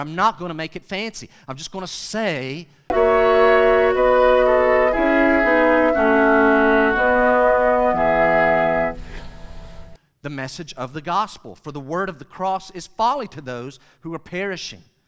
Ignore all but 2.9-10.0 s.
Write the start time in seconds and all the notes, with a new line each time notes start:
2.90 A#3 F#4 C#5 E5
3.94 B3 B4 D#5
4.45 A4
4.91 C#4 E4 G#4 E5
5.43 B3 D#4
5.94 A3 C#4 F#4
6.94 B3 D#5
7.92 E3 G#4 E5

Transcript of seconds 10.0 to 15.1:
the message of the gospel. For the word of the cross is folly to those who are perishing.